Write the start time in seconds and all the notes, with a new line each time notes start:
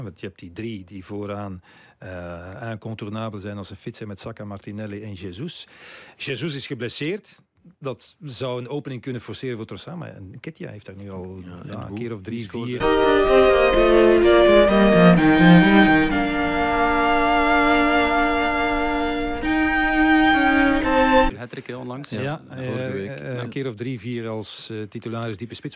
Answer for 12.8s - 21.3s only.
12.80 D#4 G4 A#4 D#5
13.04 D4
13.28 C4 C5
13.49 A#3
13.73 A3 F4
14.22 A#3 A#4 D5
14.46 G#3
14.68 G3 A#3 D#5
14.94 F3
15.16 D#3 D#4 G5
15.39 F3
15.62 G3
15.86 D#3
16.10 A#3 D4 F5
19.42 D#4 G5
20.33 C#4
20.82 C4 C5 A5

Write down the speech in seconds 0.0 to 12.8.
Want je hebt die drie die vooraan uh, incontournabel zijn als fit zijn met Saka, Martinelli en Jesus. Jesus is geblesseerd. Dat zou een opening kunnen forceren voor Trossard. Maar Ketia heeft daar nu al ja, ja, een keer of drie, vier...